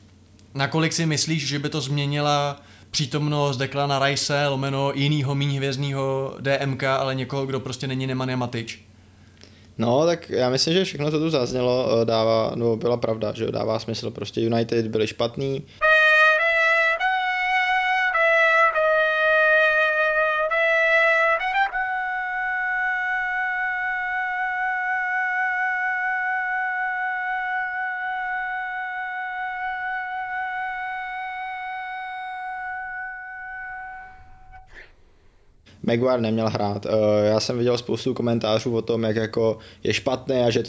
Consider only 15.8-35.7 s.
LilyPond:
\new Staff \with { instrumentName = "trumpet" } { \time 4/4 \tempo 4 = 102 dis''4 e''4 fis''2 | e''4 dis''2. | e''4. fis''16 g''16 fis''2~ | fis''1~ |
fis''1~ | fis''1~ | fis''1~ | fis''1 | }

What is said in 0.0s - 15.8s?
nakolik si myslíš, že by to změnila přítomnost Declana Rice, lomeno jinýho méně hvězdného DMK, ale někoho, kdo prostě není Nemanja Matič? No, tak já myslím, že všechno, co tu zaznělo, eh, dává, no byla pravda, že dává smysl. Prostě United byli špatný,